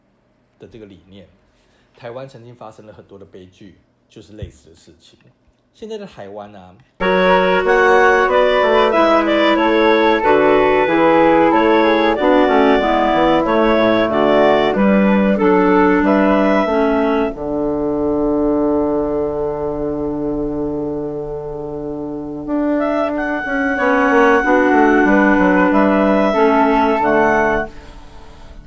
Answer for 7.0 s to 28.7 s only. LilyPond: <<
  \new Staff \with { instrumentName = "clarinet" } { \time 4/4 \tempo 4 = 93 cis''4 fis''4 d''4 e''8 d''8 | cis''4 b'2 cis''4 | d''2 cis''4 d''4 | b'4 a'4 e''2 |
fis''1~ | fis''1~ | fis''8 e''8 fis''2.~ | fis''4 e''2 fis''4 | }
  \new Staff \with { instrumentName = "flute" } { \time 4/4 ais'4 cis''4 b'2 | a'2 gis'4 a'8 gis'8 | fis'4 e'2 fis'4 | d'4 a'4 b'4 a'4~ |
a'1~ | a'1~ | a'2 cis''4 fis'4 | b'2 a'2 | }
  \new Staff \with { instrumentName = "clarinet" } { \time 4/4 fis'2. e'4~ | e'4 fis'4 e'2 | d'8 cis'8 b4 a2 | g4 d'2 cis'4 |
d'1~ | d'1~ | d'2 cis'4 d'4~ | d'2 cis'4 a4 | }
  \new Staff \with { instrumentName = "bassoon" } { \time 4/4 fis4 ais4 b8 a8 gis4 | a4 d4 e4 a4 | b8 a8 gis8 e8 a8 a,8 d4 | g4 fis4 g4 a4 |
d1~ | d1 | d'4. cis'8 b8 ais8 b8 a8 | g8 fis8 g4 a4 d4 | }
>>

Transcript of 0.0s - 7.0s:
的这个理念。台湾曾经发生了很多的悲剧，就是类似的事情。现在的台湾呢、啊，